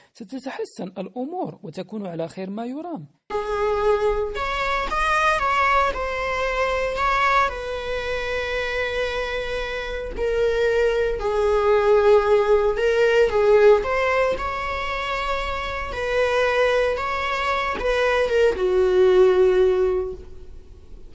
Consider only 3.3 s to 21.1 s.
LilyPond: \new Staff \with { instrumentName = "viola" } { \time 4/4 \tempo 4 = 114 gis'2 cis''4 dis''4 | cis''4 c''2 cis''4 | b'1~ | b'4 ais'2 gis'4~ |
gis'2 ais'4 gis'4 | c''4 cis''2. | b'2 cis''4. b'8~ | b'8 ais'8 fis'2. | }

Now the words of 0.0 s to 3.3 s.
ستتحسن الأمور وتكون على خير ما يرام.